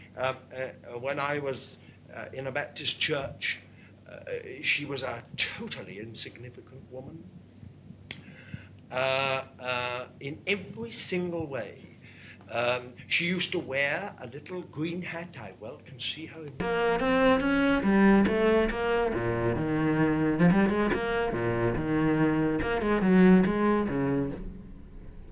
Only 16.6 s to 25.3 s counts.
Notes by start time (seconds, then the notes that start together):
16.60 A#3
17.00 C4
17.40 C#4
17.83 G3
18.27 A3
18.70 A#3
19.14 A#2
19.55 D#3
20.39 F3
20.51 G3
20.69 G#3
20.93 A#3
21.32 A#2
21.75 D#3
22.62 A#3
22.81 G#3
23.01 F#3
23.45 G#3
23.88 C#3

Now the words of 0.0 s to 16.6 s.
uh, uh, when I was uh, in a Baptist church. Uh, she was a totally insignificant woman uh, uh, in every single way. Um, she used to wear a little green hat, I well can see her in